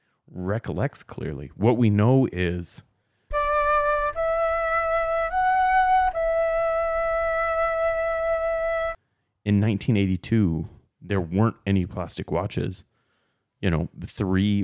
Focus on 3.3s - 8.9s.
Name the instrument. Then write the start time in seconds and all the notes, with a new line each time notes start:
flute
3.32 D5
4.14 E5
5.30 F#5
6.13 E5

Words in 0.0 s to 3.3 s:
recollects clearly. What we know is